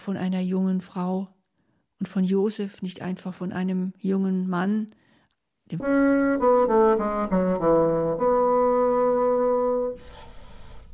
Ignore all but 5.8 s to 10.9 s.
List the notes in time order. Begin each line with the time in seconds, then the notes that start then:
5.80 C#4
6.39 B3
6.67 A3
6.98 G#3
7.30 F#3
7.59 E3
8.17 B3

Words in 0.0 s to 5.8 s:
von einer jungen Frau und von Josef, nicht einfach von einem jungen Mann, dem